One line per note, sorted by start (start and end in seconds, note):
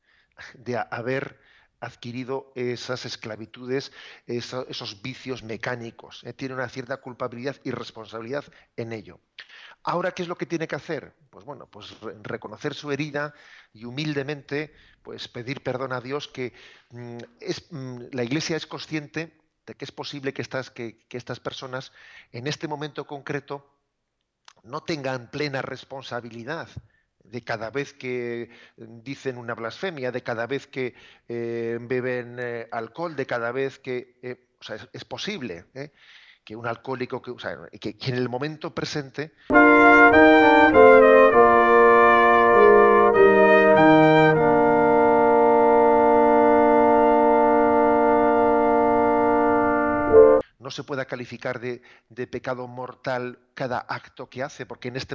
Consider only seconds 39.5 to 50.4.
39.50 40.11 D4
39.50 40.12 F4
39.50 40.72 A#4
39.50 40.12 F5
40.11 40.72 D#4
40.11 40.40 D#4
40.11 40.72 G5
40.40 40.71 D4
40.72 41.32 A3
40.72 41.32 C4
40.72 41.32 C5
40.72 41.01 F5
41.01 41.31 D#5
41.31 42.53 A#3
41.31 43.14 F4
41.31 50.11 A#4
41.31 43.12 D5
42.53 43.14 G#3
43.12 43.75 G3
43.12 44.35 D#4
43.12 43.73 D#5
43.75 44.35 D#3
43.75 44.34 G5
44.34 50.10 A#3
44.34 50.41 D4
44.34 50.40 F5
50.10 50.40 A3
50.10 50.41 C5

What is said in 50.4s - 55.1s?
no se pueda calificar de, de, pecado mortal cada acto que hace, porque en este